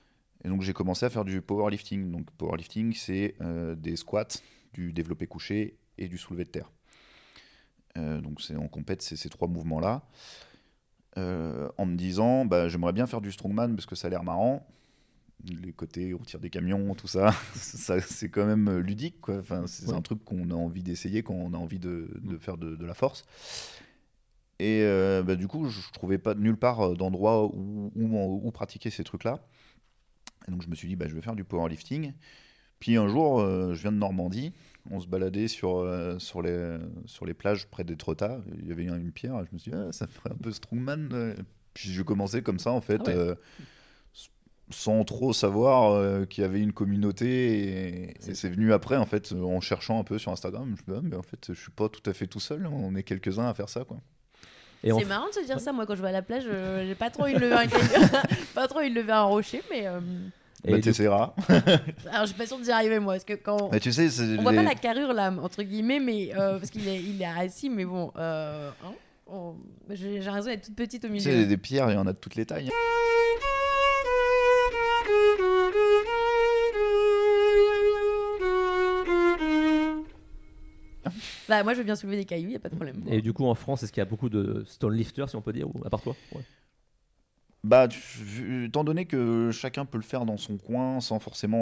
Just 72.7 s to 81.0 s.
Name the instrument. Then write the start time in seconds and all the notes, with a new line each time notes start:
violin
72.70 A#4
73.40 C#5
74.04 B4
74.71 A#4
75.06 G#4
75.38 F#4
75.72 G#4
76.05 A#4
76.72 G#4
78.38 F#4
79.06 F4
79.38 D#4